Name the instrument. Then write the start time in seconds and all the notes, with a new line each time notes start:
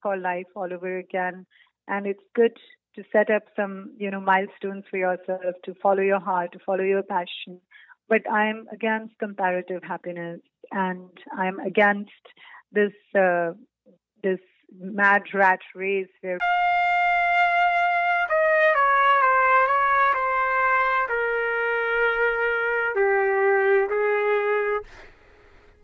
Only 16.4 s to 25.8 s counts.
trumpet
16.40 F5
18.28 D#5
18.74 C#5
19.21 C5
19.66 C#5
20.14 C5
21.08 A#4
22.95 G4
23.90 G#4